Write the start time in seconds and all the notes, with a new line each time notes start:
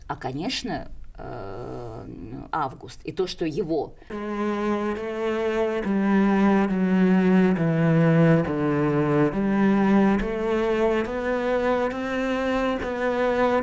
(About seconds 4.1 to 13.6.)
4.10 G#3
4.96 A3
5.84 G3
6.68 F#3
7.57 E3
8.47 D3
9.32 G3
10.20 A3
11.05 B3
11.91 C4
12.83 B3